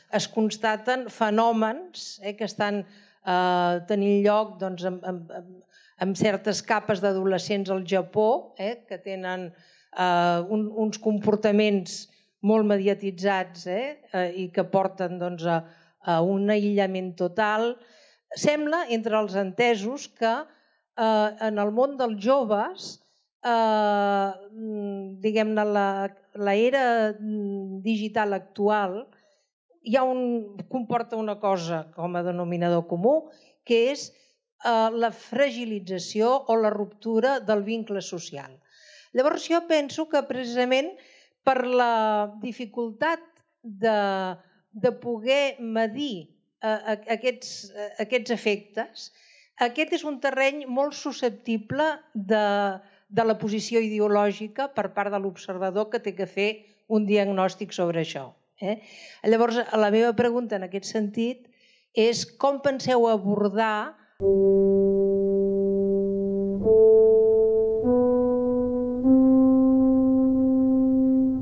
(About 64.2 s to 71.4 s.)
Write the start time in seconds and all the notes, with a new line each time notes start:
64.20 G3
66.63 A3
67.83 B3
69.03 C4